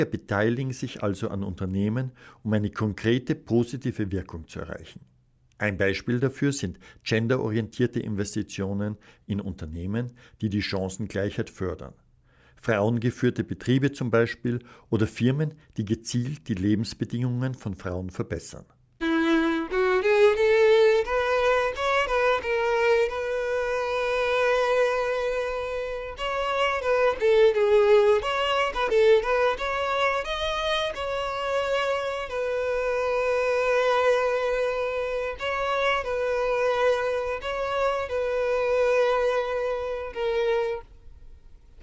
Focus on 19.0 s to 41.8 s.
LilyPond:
\new Staff \with { instrumentName = "violin" } { \time 4/4 \tempo 4 = 88 e'4 fis'8 gis'8 a'4 b'4 | cis''8 b'8 ais'4 b'2~ | b'2~ b'8 cis''4 b'8 | a'8 gis'4 cis''8. b'16 a'8 b'8 cis''8~ |
cis''8 dis''4 cis''2 b'8~ | b'1 | cis''4 b'2 cis''4 | b'2. ais'4 | }